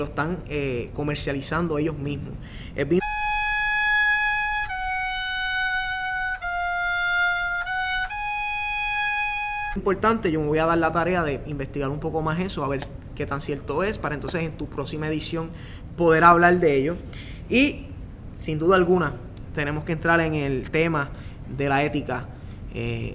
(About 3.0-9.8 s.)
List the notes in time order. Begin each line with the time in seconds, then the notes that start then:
3.00 G#5
4.68 F#5
6.41 F5
7.65 F#5
8.09 G#5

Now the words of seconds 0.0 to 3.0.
están eh, comercializando ellos mismos. Es bien